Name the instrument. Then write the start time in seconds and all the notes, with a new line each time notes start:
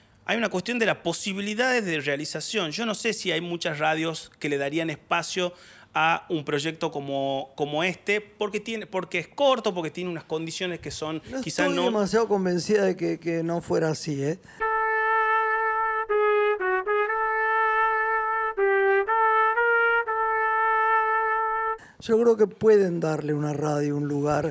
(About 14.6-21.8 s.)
trumpet
14.60 A4
16.09 G#4
16.59 F#4
16.86 G#4
17.07 A4
18.57 G4
19.07 A4
19.55 A#4
20.07 A4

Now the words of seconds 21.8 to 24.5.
Yo creo que pueden darle una radio, un lugar.